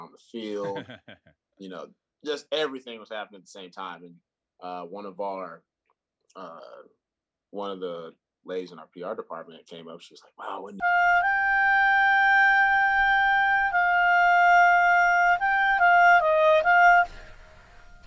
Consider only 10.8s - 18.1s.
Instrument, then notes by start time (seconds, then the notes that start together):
clarinet
10.80 F5
11.21 G5
13.71 F5
15.39 G5
15.79 F5
16.20 D#5
16.63 F5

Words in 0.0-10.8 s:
on the field, you know, just everything was happening at the same time. And uh, one of our, uh, one of the ladies in our PR department came up. She was like, "Wow, wouldn't